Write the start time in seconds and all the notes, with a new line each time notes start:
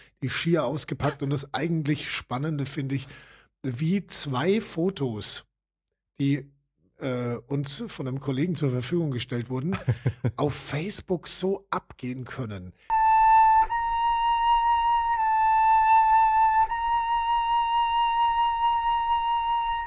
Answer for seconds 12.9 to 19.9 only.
12.90 A5
13.68 A#5
15.17 A5
16.68 A#5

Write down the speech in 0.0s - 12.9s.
die Skier ausgepackt und das eigentlich Spannende finde ich, wie zwei Fotos, die äh, uns von einem Kollegen zur Verfügung gestellt wurden, auf Facebook so abgehen können.